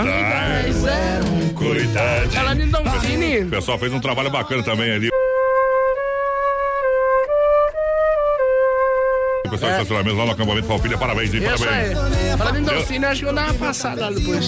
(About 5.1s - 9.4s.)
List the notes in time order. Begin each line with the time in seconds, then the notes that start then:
5.10 C5
5.95 C#5
6.82 C5
7.27 D5
7.73 D#5
8.16 D5
8.37 C5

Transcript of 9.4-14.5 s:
o pessoal É. do estacionamento lá no acampamento Falpilha. Parabéns, hein? Isso Parabéns. aí. Falando em Don Eu- Cine, acho que eu dar uma passada lá depois.